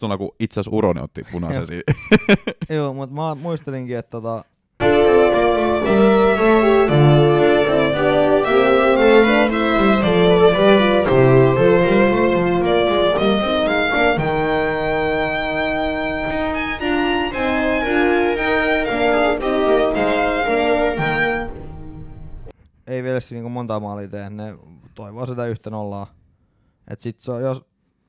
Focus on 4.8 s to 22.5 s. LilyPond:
<<
  \new Staff \with { instrumentName = "violin" } { \time 4/4 \tempo 4 = 115 d''2 e''2 | d''2. e''4 | f''4 e''4 d''2 | c''2. d''4 |
dis''4 f''4 g''2~ | g''2~ g''8 gis''8 ais''4 | gis''2 g''4 f''4 | dis''4 f''2 g''4 | }
  \new Staff \with { instrumentName = "viola" } { \time 4/4 a'4 d''2 cis''4 | a'2 g'2 | a'8 b'8 c''4. b'16 a'16 b'4 | g'4 a'8 ais'8 c''4 ais'4~ |
ais'1~ | ais'1 | c''4 ais'2~ ais'8 gis'8 | g'4 c''4 ais'2 | }
  \new Staff \with { instrumentName = "horn" } { \time 4/4 f'2 ais'4 a'8 g'8 | f'4. e'8 d'4 c'4~ | c'8 d'8 e'4 a'4 g'8 f'8 | e'4 f'2. |
ais8 dis'4 d'8 dis'2~ | dis'2. f'4 | dis'4 f'4 dis'4 d'4 | dis'2 d'4 ais4 | }
  \new Staff \with { instrumentName = "double bass" } { \time 4/4 d'8 c'8 ais8 a8 g4 a4 | d4 d'8 c'8 b4 ais4 | a4. g8 f4 g4 | c4 f8 g8 a8 f8 ais8 gis8 |
g8 c'8 gis8 ais8 dis2~ | dis2 dis'4 d'4 | c'4 d'4 dis'4 ais4 | c'8 ais8 gis4 ais4 dis4 | }
>>